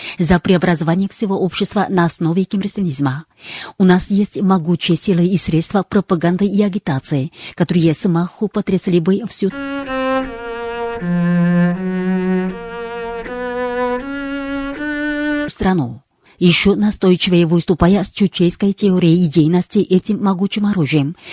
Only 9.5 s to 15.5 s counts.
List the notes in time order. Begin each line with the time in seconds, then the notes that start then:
9.51 C#4
9.86 C4
10.25 A#3
11.00 F3
11.75 F#3
12.50 A#3
13.27 B3
14.00 C#4
14.77 D4